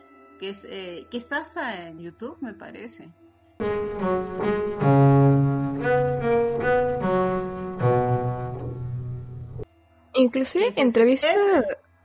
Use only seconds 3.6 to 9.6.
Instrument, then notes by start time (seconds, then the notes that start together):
double bass
3.60 G#3
4.00 F#3
4.43 G#3
4.81 C#3
5.81 B3
6.20 A#3
6.62 B3
7.01 F#3
7.81 B2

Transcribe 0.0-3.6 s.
que es eh, que está hasta en YouTube, me parece.